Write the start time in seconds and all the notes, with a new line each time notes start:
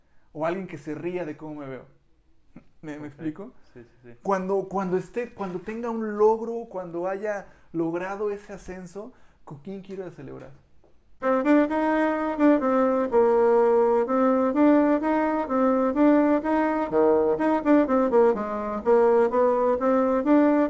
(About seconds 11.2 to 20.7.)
11.22 C4
11.44 D4
11.69 D#4
12.38 D4
12.60 C4
13.11 A#3
14.06 C4
14.53 D4
15.00 D#4
15.48 C4
15.94 D4
16.42 D#4
16.89 D#3
17.38 D#4
17.64 D4
17.87 C4
18.10 A#3
18.33 G#3
18.84 A#3
19.30 B3
19.79 C4
20.24 D4